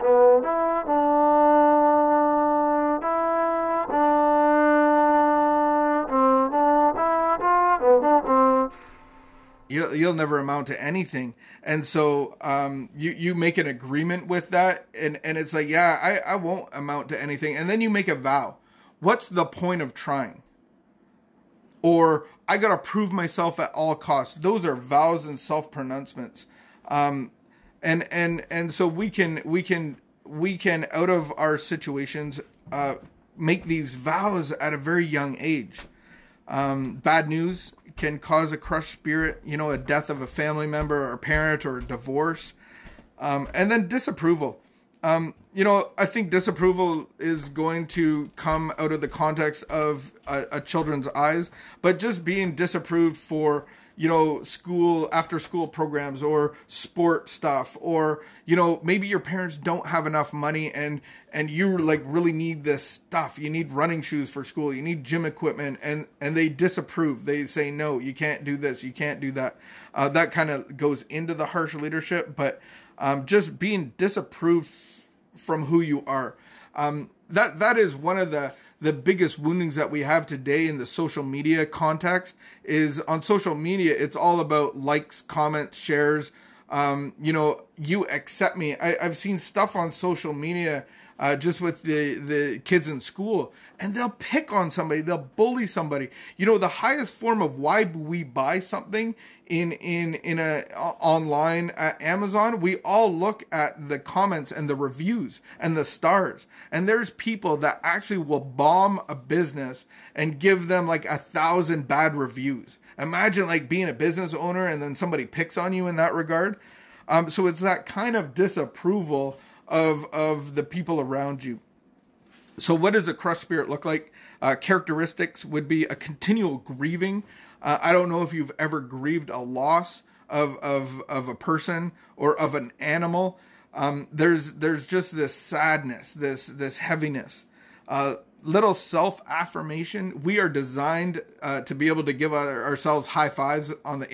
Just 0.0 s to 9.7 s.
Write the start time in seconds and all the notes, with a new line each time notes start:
0.00 B3
0.42 E4
0.86 D4
3.01 E4
3.90 D4
6.08 C4
6.50 D4
6.96 E4
7.40 F4
7.80 B3
8.01 D4
8.26 C4